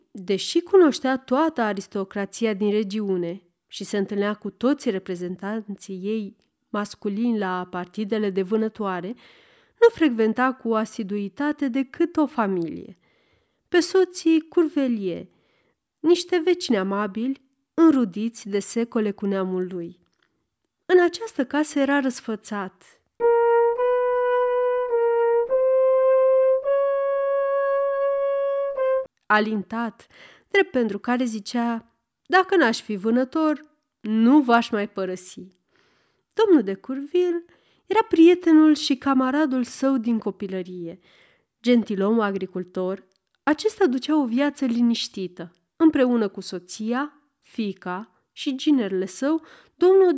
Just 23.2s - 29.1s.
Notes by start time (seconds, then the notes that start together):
23.20 A#4
23.77 B4
24.89 A#4
25.49 C5
26.63 C#5
28.76 C5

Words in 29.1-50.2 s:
alintat, drept pentru care zicea, dacă n-aș fi vânător, nu v-aș mai părăsi. Domnul de Curvil era prietenul și camaradul său din copilărie. Gentilom agricultor, acesta ducea o viață liniștită, împreună cu soția, fica și ginerele său, domnul